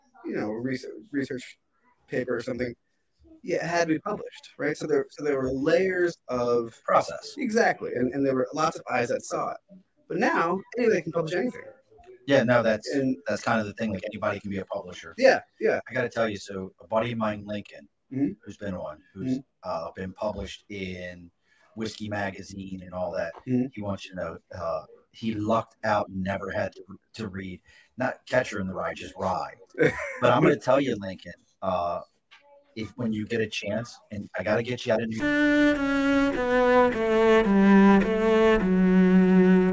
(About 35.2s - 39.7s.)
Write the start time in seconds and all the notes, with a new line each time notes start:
35.20 D4
35.76 C#4
36.35 B3
36.93 A3
37.44 G3
38.03 A3
38.61 F#3